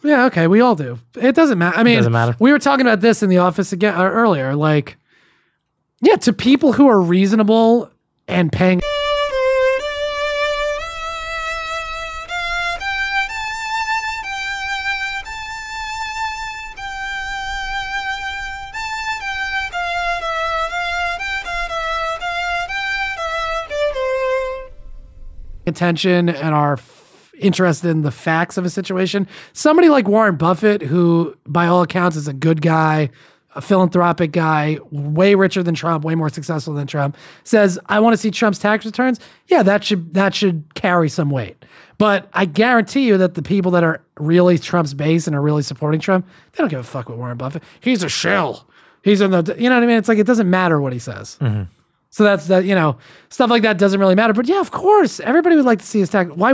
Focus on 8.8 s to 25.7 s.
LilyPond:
\new Staff \with { instrumentName = "violin" } { \time 4/4 \tempo 4 = 121 d''4 c''4 d''2 | e''2. f''4 | g''4 a''2 g''4~ | g''4 a''2. |
g''1 | a''4 g''4 f''4 e''4 | f''4 g''8 f''8 e''4 f''4 | g''4 e''4 d''8 c''4. | }